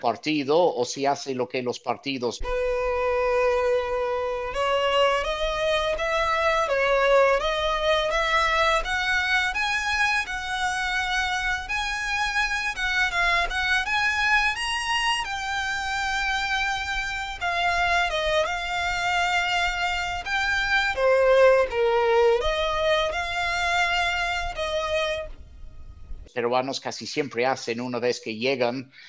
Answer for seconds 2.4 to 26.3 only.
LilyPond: \new Staff \with { instrumentName = "violin" } { \time 4/4 \tempo 4 = 84 b'2. cis''4 | dis''4 e''4 cis''4 dis''4 | e''4 fis''4 gis''4 fis''4~ | fis''4 gis''4. fis''8 f''8 fis''8 |
gis''4 ais''4 g''2~ | g''4 f''4 dis''8 f''4.~ | f''4 g''4 c''4 ais'4 | dis''4 f''2 dis''4 | }